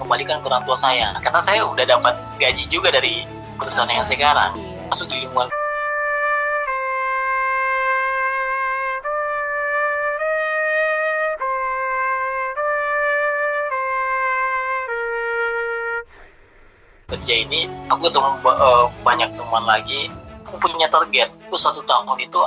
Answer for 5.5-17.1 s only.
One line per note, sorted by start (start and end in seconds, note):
5.50 6.66 D5
6.66 9.01 C5
9.03 10.18 D5
10.18 11.36 D#5
11.40 12.56 C5
12.56 13.70 D5
13.70 14.87 C5
14.87 16.05 A#4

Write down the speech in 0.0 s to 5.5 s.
kembalikan ke orang tua saya. Karena saya udah dapat gaji juga dari perusahaan yang sekarang. Masuk di lingkungan